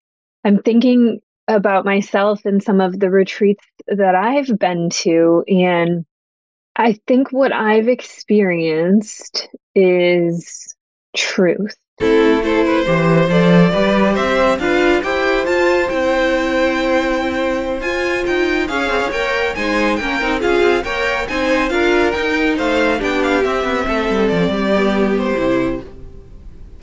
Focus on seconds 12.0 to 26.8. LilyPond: <<
  \new Staff \with { instrumentName = "violin" } { \time 4/4 \tempo 4 = 139 a'4 c''2 d''4~ | d''4 e''4 f''4 g''4 | a''4 g''2.~ | g''4. gis''4 g''4 f''8~ |
f''8 g''4 gis''4 g''4 f''8~ | f''8 g''4 gis''4 f''4 g''8~ | g''8 f''4 g''8 f''8 e''4.~ | e''8 d''2 c''4. | }
  \new Staff \with { instrumentName = "violin" } { \time 4/4 e'4 a'8 b'8 c''2 | b'4 c''4 b'4 c''4~ | c''1~ | c''2.~ c''8 cis''8~ |
cis''4. c''4 ais'4 gis'8~ | gis'8 cis''4 c''4 ais'4.~ | ais'8 c''4 g'2 a'8~ | a'4 g'2. | }
  \new Staff \with { instrumentName = "viola" } { \time 4/4 c'4 e'4 g'4 a'4 | g'2 f'4 g'4 | f'4 e'2.~ | e'4. f'2 gis'8~ |
gis'8 ais'4 dis'4 cis'8 dis'8 f'8~ | f'8 ais'4 dis'4 f'4 dis'8~ | dis'4. d'4 c'4.~ | c'4. b4. e'4 | }
  \new Staff \with { instrumentName = "cello" } { \time 4/4 a2 e4 f4 | g4 c'4 d'4 e'4 | f'4 c'2.~ | c'4. f'4 dis'4 cis'8 |
c'16 cis'16 ais4 gis4 ais8 c'8 cis'8 | c'8 ais4 c'4 d'4 dis'8~ | dis'8 a4 b4 c'8 b8 a8 | g8 f8 g2 c4 | }
>>